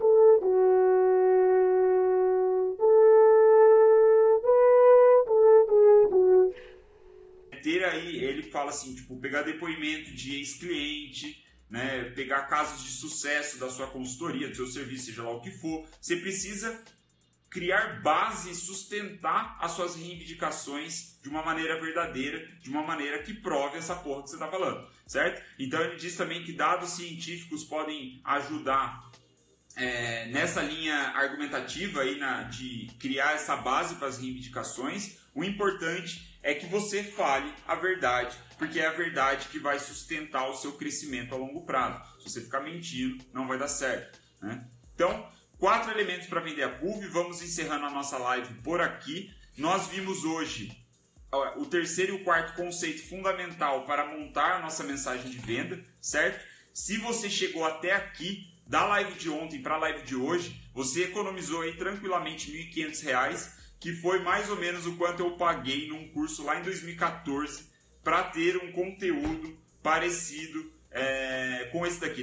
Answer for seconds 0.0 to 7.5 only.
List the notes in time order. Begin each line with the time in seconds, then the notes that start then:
0.00 A4
0.41 F#4
2.79 A4
4.43 B4
5.26 A4
5.67 G#4
6.11 F#4